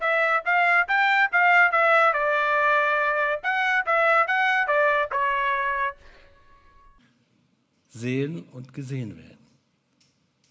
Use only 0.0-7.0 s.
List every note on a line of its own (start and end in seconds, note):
0.00 0.43 E5
0.45 0.87 F5
0.87 1.30 G5
1.32 1.71 F5
1.71 2.13 E5
2.13 3.40 D5
3.43 3.85 F#5
3.85 4.27 E5
4.27 4.67 F#5
4.67 5.09 D5
5.11 5.96 C#5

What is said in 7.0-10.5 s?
Sehen und gesehen werden.